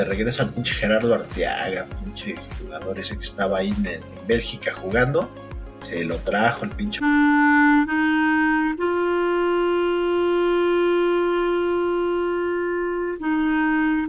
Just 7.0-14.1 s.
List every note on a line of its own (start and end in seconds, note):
7.00 7.86 D4
7.86 8.74 D#4
8.77 13.18 F4
13.19 14.07 D#4